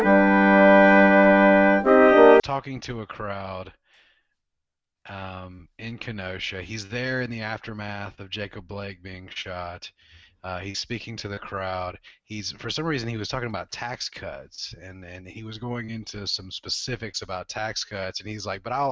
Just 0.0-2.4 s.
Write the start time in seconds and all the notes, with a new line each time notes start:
0.00 G3 D4 B4 G5
1.82 C4 D#4 G4 D#5
2.10 A#3 D4